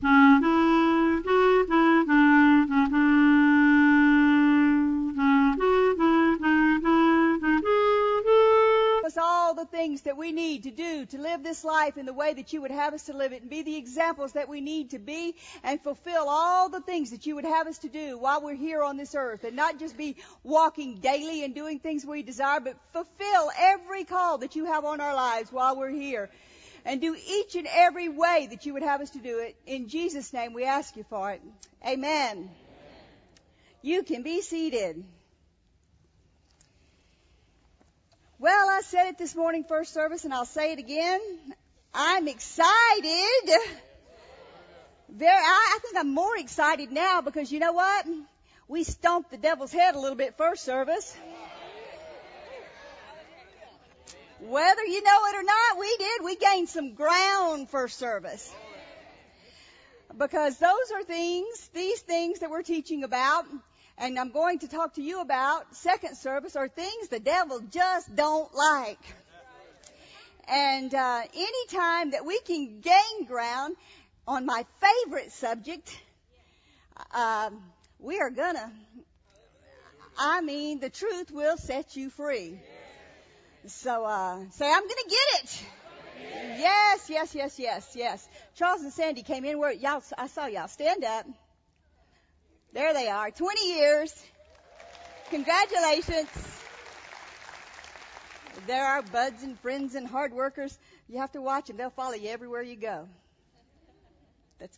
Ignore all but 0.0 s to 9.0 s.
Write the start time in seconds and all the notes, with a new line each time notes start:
0.02 C#4
0.40 E4
1.24 F#4
1.67 E4
2.05 D4
2.67 C#4
2.90 D4
5.14 C#4
5.56 F#4
5.95 E4
6.39 D#4
6.80 E4
7.39 D#4
7.62 G#4
8.23 A4